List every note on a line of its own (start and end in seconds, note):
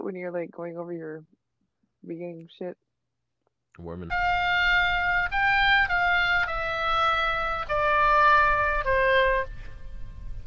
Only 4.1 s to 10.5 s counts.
4.10 5.29 F5
5.31 5.88 G5
5.88 6.46 F5
6.46 7.65 E5
7.68 8.84 D5
8.84 9.44 C5